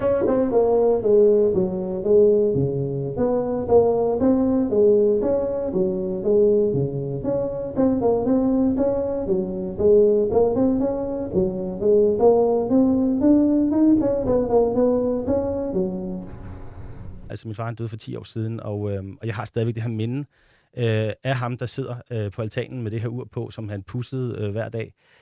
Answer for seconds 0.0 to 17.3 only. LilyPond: \new Staff \with { instrumentName = "tuba" } { \time 4/4 \tempo 4 = 118 cis'8 c'8 ais4 gis4 fis4 | gis4 cis4~ cis16 b4 ais8.~ | ais16 c'4 gis4 cis'4 fis8.~ | fis16 gis4 cis4 cis'4 c'8 ais16~ |
ais16 c'4 cis'4 fis4 gis8.~ | gis16 ais8 c'8 cis'4 fis4 gis8. | ais4 c'4 d'4 dis'8 cis'8 | b8 ais8 b4 cis'4 fis4 | }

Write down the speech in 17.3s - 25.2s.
Altså min far han døde for 10 år siden, og, øh, og jeg har stadigvæk det her minde øh, af ham, der sidder øh, på altanen med det her ur på, som han pussede øh, hver dag.